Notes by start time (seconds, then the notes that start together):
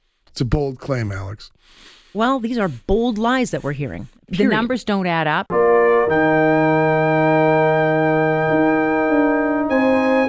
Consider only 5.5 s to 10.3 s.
5.50 A#3 F4 A#4 D5
6.07 D#3 D#4 G5
8.50 D#4
9.09 D4
9.69 C4 C5 G#5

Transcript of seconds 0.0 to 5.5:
It's a bold claim, Alex. Well, these are bold lies that we're hearing. The numbers don't add up.